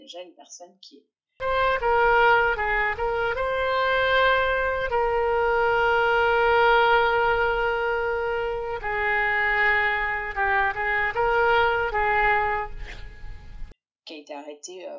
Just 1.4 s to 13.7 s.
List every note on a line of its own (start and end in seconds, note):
1.40 1.79 C5
1.80 2.57 A#4
2.57 2.95 G#4
2.97 3.35 A#4
3.35 4.90 C5
4.90 8.80 A#4
8.81 10.35 G#4
10.35 10.74 G4
10.74 11.13 G#4
11.14 11.92 A#4
11.92 12.70 G#4